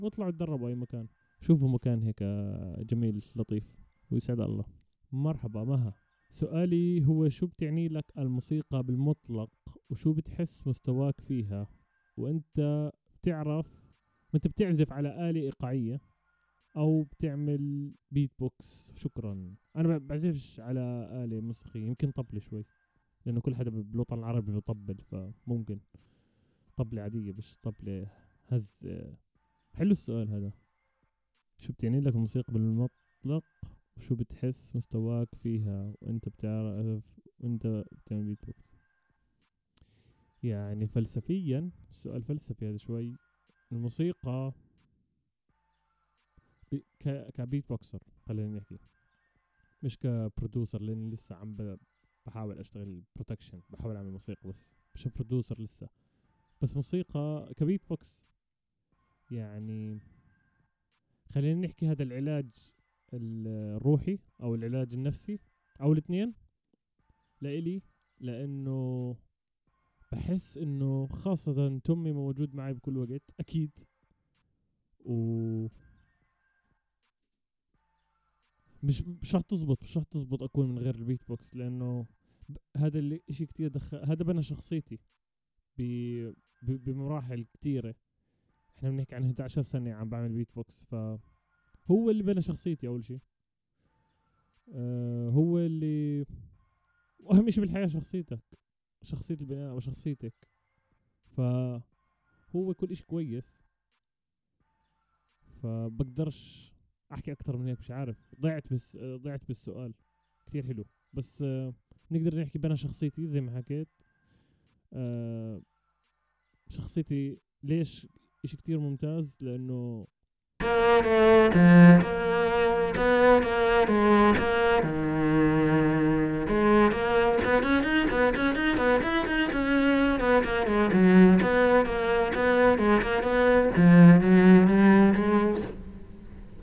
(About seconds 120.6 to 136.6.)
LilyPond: \new Staff \with { instrumentName = "cello" } { \time 4/4 \tempo 4 = 128 ais4 a4 f4 ais4~ | ais4 b4 ais4 gis4 | ais4 dis2.~ | dis8 gis4 ais4 b8 cis'8 dis'8 |
b8 cis'8 dis'8 b8 e'8 dis'8 cis'4~ | cis'8 b8 ais8 gis8 fis4 b4 | ais4 b4 gis8 ais8 b4 | f4 fis4 g4 gis4 | }